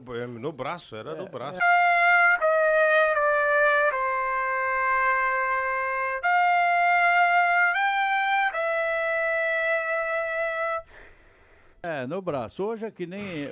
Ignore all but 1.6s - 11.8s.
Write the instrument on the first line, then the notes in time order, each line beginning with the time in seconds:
trumpet
1.60 F5
2.40 D#5
3.14 D5
3.92 C5
6.22 F5
7.74 G5
8.53 E5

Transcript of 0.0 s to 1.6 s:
No, é, no braço, era é, no braço.